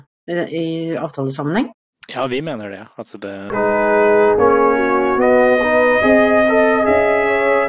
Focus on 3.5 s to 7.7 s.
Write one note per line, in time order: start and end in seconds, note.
3.50 4.33 G#3
3.50 4.38 D#4
3.50 4.75 G#4
3.50 4.36 B4
4.37 5.16 A#3
4.37 5.17 C#4
4.37 5.20 C#5
4.75 5.59 F#4
5.16 6.00 B3
5.16 5.59 B3
5.16 6.85 D#5
5.60 6.01 D#4
5.60 6.01 B4
6.01 6.86 C4
6.01 6.43 G#4
6.01 7.26 D#5
6.48 6.84 A4
6.84 7.69 C#4
6.84 7.67 G#4
6.84 7.69 E5
7.26 7.67 C#5